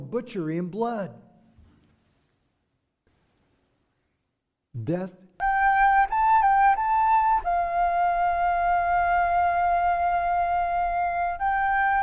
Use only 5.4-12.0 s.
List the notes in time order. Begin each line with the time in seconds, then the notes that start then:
5.40 G5
6.10 A5
6.42 G5
6.75 A5
7.43 F5
11.39 G5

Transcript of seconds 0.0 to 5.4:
butchery and blood? Death